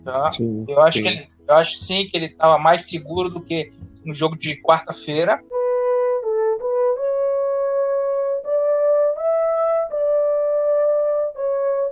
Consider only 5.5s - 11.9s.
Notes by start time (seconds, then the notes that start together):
5.50 B4
6.23 A4
6.59 B4
6.96 C#5
8.44 D5
9.16 E5
9.90 D5
11.35 C#5